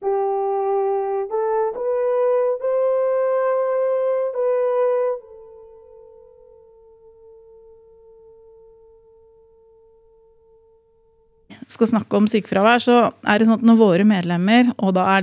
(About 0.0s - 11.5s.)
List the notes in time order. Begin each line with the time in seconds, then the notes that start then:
0.02 G4
1.30 A4
1.75 B4
2.60 C5
4.34 B4
5.20 A4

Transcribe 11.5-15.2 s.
skal snakke om sykefravær, så er det sånn at når våre medlemmer, og da er